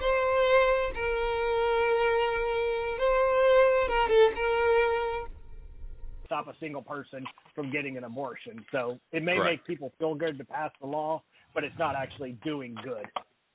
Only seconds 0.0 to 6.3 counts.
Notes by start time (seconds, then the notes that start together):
0.00 C5
0.94 A#4
2.98 C5
3.88 A#4
4.09 A4
4.35 A#4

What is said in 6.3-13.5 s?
stop a single person from getting an abortion. So it may Correct. make people feel good to pass the law, but it's not actually doing good.